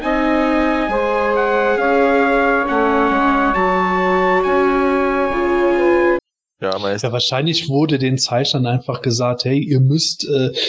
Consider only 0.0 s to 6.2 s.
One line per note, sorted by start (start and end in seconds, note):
0.00 0.88 C4
0.00 0.88 D#4
0.00 0.90 D#5
0.00 1.33 G#5
0.88 1.76 G#3
0.88 2.65 G#4
0.88 1.78 C5
1.35 1.77 F#5
1.76 2.64 C#4
1.76 5.75 C#5
1.76 2.65 F5
2.65 3.10 A3
2.65 3.54 C#4
2.65 3.53 F#5
3.10 3.54 G#3
3.53 4.42 F#3
3.53 5.31 F#4
3.53 4.42 A5
4.42 5.29 C#4
4.42 6.19 G#5
5.29 6.17 C#3
5.29 6.19 F4
5.76 6.19 B4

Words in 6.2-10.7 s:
Ja. Ja, wahrscheinlich wurde den Zeichnern einfach gesagt, hey, ihr müsst äh,